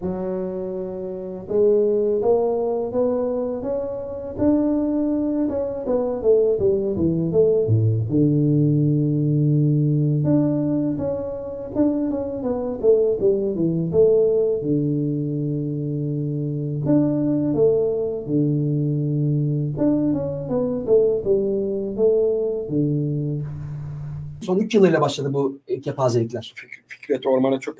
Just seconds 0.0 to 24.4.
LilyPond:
\new Staff \with { instrumentName = "tuba" } { \time 4/4 \tempo 4 = 82 fis2 gis4 ais4 | b4 cis'4 d'4. cis'8 | b8 a8 g8 e8 a8 a,8 d4~ | d2 d'4 cis'4 |
d'8 cis'8 b8 a8 g8 e8 a4 | d2. d'4 | a4 d2 d'8 cis'8 | b8 a8 g4 a4 d4 | }